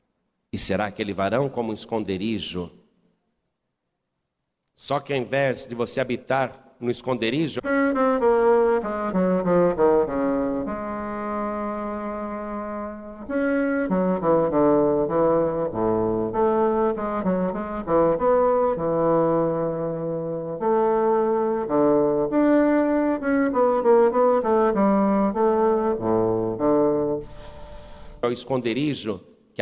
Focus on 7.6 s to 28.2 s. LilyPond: \new Staff \with { instrumentName = "bassoon" } { \time 4/4 \tempo 4 = 98 cis'8 c'8 ais4 gis8 fis8 f8 dis8 | cis4 gis2.~ | gis4~ gis16 cis'4 fis8 e8 d8.~ | d16 e4 a,4 a4 gis8 fis16~ |
fis16 gis8 e8 b4 e4.~ e16~ | e4~ e16 a4.~ a16 d4 | d'4. cis'8 b8 ais8 b8 a8 | g4 a4 a,4 d4 | }